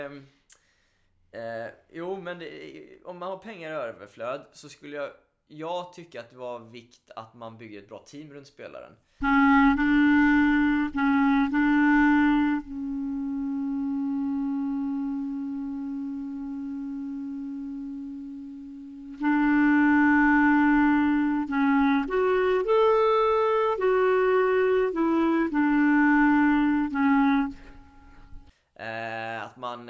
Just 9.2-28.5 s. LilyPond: \new Staff \with { instrumentName = "clarinet" } { \time 4/4 \tempo 4 = 105 cis'4 d'2 cis'4 | d'2 cis'2~ | cis'1~ | cis'1~ |
cis'4. d'2~ d'8~ | d'4. cis'4 fis'4 a'8~ | a'4. fis'2 e'8~ | e'8 d'2~ d'8 cis'4 | }